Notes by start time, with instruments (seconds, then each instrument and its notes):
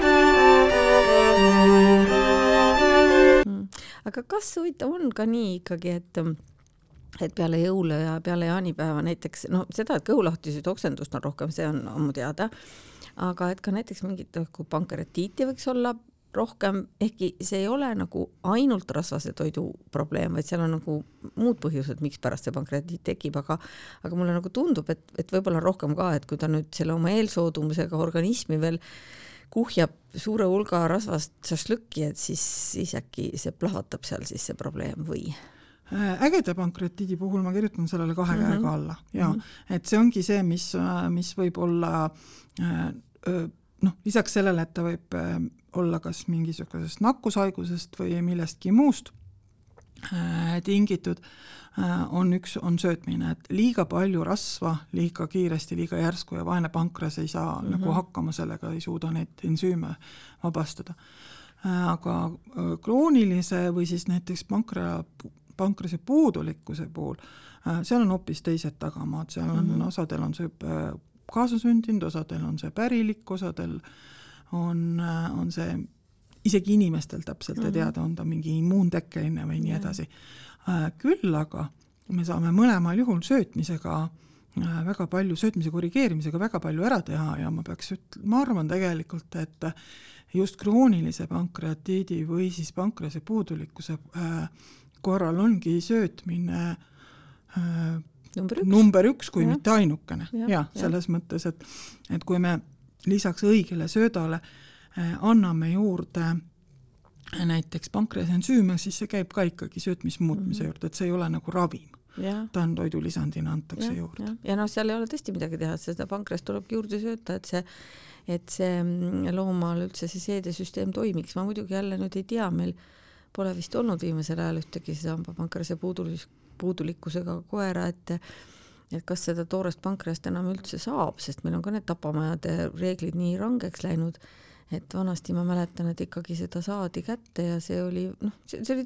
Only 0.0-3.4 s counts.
0.00 cello D4, viola F#4, violin D5 A5
0.35 cello C4
0.69 cello B3, viola G4, violin A#5
1.05 cello A3
1.35 cello G3
2.06 cello C4, violin D#5 A5
2.76 cello D4, viola F#4, violin D5
3.09 violin C5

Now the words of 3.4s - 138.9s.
Mm.. aga kas huvitav on ka nii ikkagi, et et peale jõule ja peale jaanipäeva näiteks noh, seda, et kõhulahtisust oksendust on rohkem, see on ammu teada, aga et ka näiteks mingit kui pankratiiti võiks olla rohkem, ehkki see ei ole nagu ainult rasvase toidu probleem, vaid seal on nagu muud põhjused, mikspärast see pankratiit tekib, aga aga mulle nagu tundub, et, et võib-olla rohkem ka, et kui ta nüüd selle oma eelsoodumusega organismi veel kuhjab suure hulga rasvast šašlõkki, et siis, siis äkki see plahvatab seal siis see probleem või? Äh, ägeda pankratiidi puhul ma kirjutan sellele kahe mm -hmm. käega alla ja mm -hmm. et see ongi see, mis, mis võib olla äh, noh, lisaks sellele, et ta võib äh, olla kas mingisugusest nakkushaigusest või millestki muust tingitud, äh, on üks, on söötmine, et liiga palju rasva liiga kiiresti, liiga järsku ja vaene pankras ei saa mm -hmm. nagu hakkama sellega, ei suuda neid ensüüme vabastada. aga kroonilise või siis näiteks pankra, pankrase puudulikkuse puhul, seal on hoopis teised tagamaad, seal on mm, -hmm. osadel on see kaasasündinud, osadel on see pärilik, osadel on, on see isegi inimestel täpselt mm -hmm. ei mhm. teada, on ta mingi immuuntekkeline või nii edasi. Äh, küll aga me saame mõlemal juhul söötmisega äh, väga palju, söötmise korrigeerimisega väga palju ära teha ja ma peaks üt-, ma arvan tegelikult, et just kroonilise pankreatiidi või siis pankrase puudulikkuse äh, korral ongi söötmine number üks, number üks, kui ja. mitte ainukene ja, ja, selles ja. mõttes, et et kui me lisaks õigele söödale eh, anname juurde eh, näiteks pankreasensüüme, siis see käib ka ikkagi söötmismuutmise mm -hmm. juurde, et see ei ole nagu ravim. ta on toidulisandina, antakse ja, juurde. ja, ja noh, seal ei ole tõesti midagi teha, seda pankreast tulebki juurde sööta, et see et see mm, loomal üldse see seedesüsteem toimiks, ma muidugi jälle nüüd ei tea, meil pole vist olnud viimasel ajal ühtegi seda pankrease puudulis-, puudulikkusega koera, et et kas seda toorest pankreast enam üldse saab, sest meil on ka need tapamajade reeglid nii rangeks läinud, et vanasti ma mäletan, et ikkagi seda saadi kätte ja see oli noh, see oli